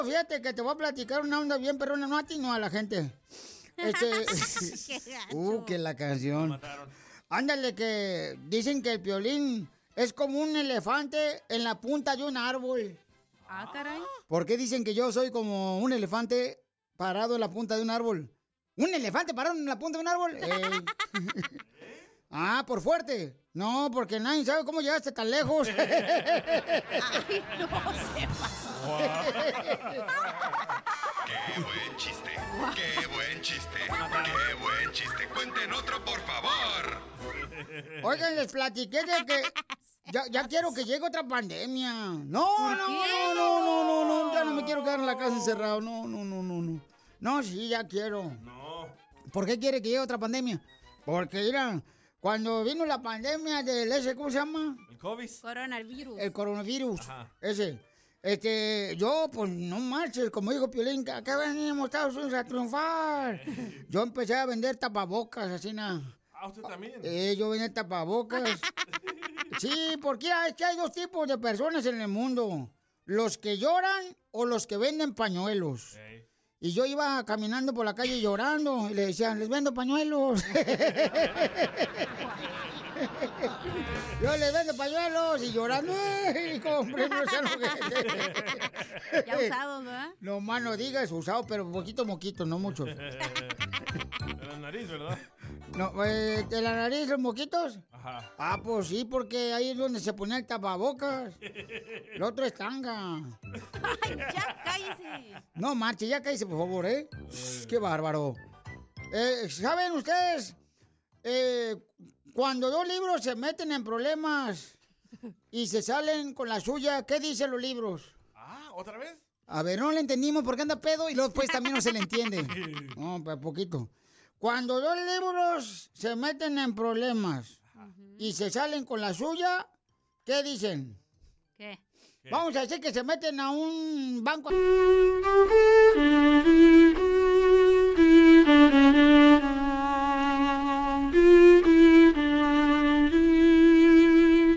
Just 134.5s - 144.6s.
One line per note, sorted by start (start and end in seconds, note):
134.50 135.23 F#4
135.23 135.47 G4
135.49 135.95 A4
135.95 136.44 D4
136.44 136.93 E4
136.97 137.95 F#4
137.96 138.45 E4
138.45 138.69 D4
138.69 138.93 C#4
138.93 139.40 D4
139.40 141.12 C#4
141.12 141.62 F4
141.64 142.14 E4
142.14 143.11 D4
143.11 144.57 E4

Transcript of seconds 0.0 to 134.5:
fíjate que te voy a platicar una onda bien perrona, no a ti, no a la gente. Este, uh, que la canción. Ándale, que dicen que el violín es como un elefante en la punta de un árbol. Ah, caray. ¿Por qué dicen que yo soy como un elefante parado en la punta de un árbol? ¿Un elefante parado en la punta de un árbol? Ey. ah, por fuerte. No, porque nadie sabe cómo llegaste tan lejos. Ay, no se ¡Qué buen chiste! ¡Qué buen chiste! ¡Qué buen chiste! ¡Cuenten otro, por favor! Oigan, les platiqué de que ya, ya quiero que llegue otra pandemia. No, no, no, no, no, ya no me quiero quedar en la casa encerrado. No, no, no, no, no. No, sí, ya quiero. No. ¿Por qué quiere que llegue otra pandemia? Porque, mira, cuando vino la pandemia del ese, ¿cómo se llama? ¿El COVID? Coronavirus. El coronavirus. Ajá. Ese. Este, yo, pues, no marches, como dijo Piolín, que acá venimos Estados Unidos a triunfar. Yo empecé a vender tapabocas, así nada. Ah, usted también. Eh, yo vendía tapabocas. Sí, porque es que hay dos tipos de personas en el mundo. Los que lloran o los que venden pañuelos. Y yo iba caminando por la calle llorando y le decían, les vendo pañuelos. yo les vendo pañuelos y llorando, y compré unos Ya usados, ¿verdad? No más no digas usado, pero poquito moquito, no muchos. En la nariz, ¿verdad? No, eh, ¿De la nariz los moquitos? Ajá. Ah, pues sí, porque ahí es donde se ponía el tapabocas. El otro es tanga. Ay, ya cállese. No, marche, ya cállese, por favor, ¿eh? Qué bárbaro. Eh, ¿Saben ustedes? Eh, cuando dos libros se meten en problemas y se salen con la suya, ¿qué dicen los libros? Ah, ¿otra vez? A ver, no le entendimos porque anda pedo y luego pues también no se le entiende. No, pues poquito. Cuando dos libros se meten en problemas y se salen con la suya, ¿qué dicen? ¿Qué? Vamos a decir que se meten a un banco